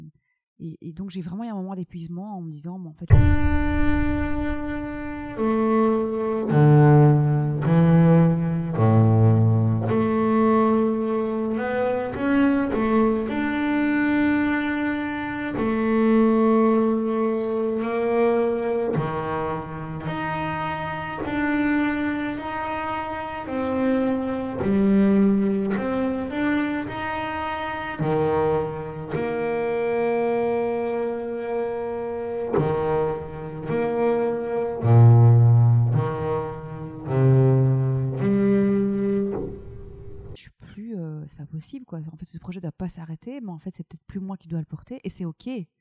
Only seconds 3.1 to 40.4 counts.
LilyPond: \new Staff \with { instrumentName = "double bass" } { \time 4/4 \tempo 4 = 53 d'2 a4 d4 | e4 a,4 a4. b8 | cis'8 a8 d'2 a4~ | a4 ais4 dis4 dis'4 |
d'4 dis'4 c'4 g4 | c'8 d'8 dis'4 dis4 ais4~ | ais2 dis4 ais4 | ais,4 dis4 c4 g4 | }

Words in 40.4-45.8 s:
je suis plus, c'est pas possible, quoi. En fait, ce projet doit pas s'arrêter, mais en fait, c'est peut-être plus moi qui dois le porter, et c'est ok,